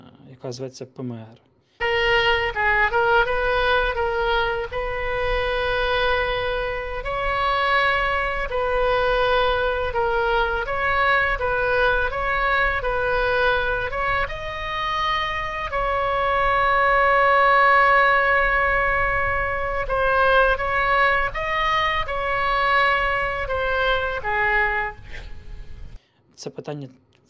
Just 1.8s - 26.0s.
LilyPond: \new Staff \with { instrumentName = "oboe" } { \time 4/4 \tempo 4 = 83 ais'4 gis'8 ais'8 b'4 ais'4 | b'2.~ b'16 cis''8.~ | cis''4~ cis''16 b'2 ais'8.~ | ais'16 cis''4 b'4 cis''4 b'8.~ |
b'8. cis''8 dis''2 cis''8.~ | cis''1~ | cis''4 c''4 cis''4 dis''4 | cis''2 c''4 gis'4 | }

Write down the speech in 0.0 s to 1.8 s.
яка зветься ПМР.